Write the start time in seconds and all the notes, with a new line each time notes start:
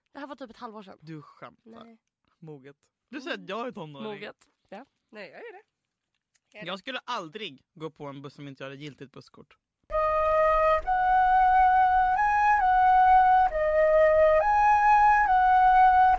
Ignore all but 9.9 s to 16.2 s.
9.90 D#5
10.84 F#5
12.16 G#5
12.59 F#5
13.50 D#5
14.39 G#5
15.26 F#5